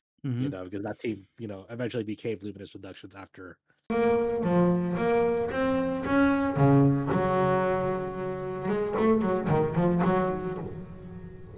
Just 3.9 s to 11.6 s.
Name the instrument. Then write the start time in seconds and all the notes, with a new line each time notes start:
double bass
3.90 A#3
4.43 F3
4.97 A#3
5.50 C4
6.05 C#4
6.56 C#3
7.11 F#3
8.68 G#3
8.98 A3
9.21 F#3
9.48 D#3
9.75 F3
10.04 F#3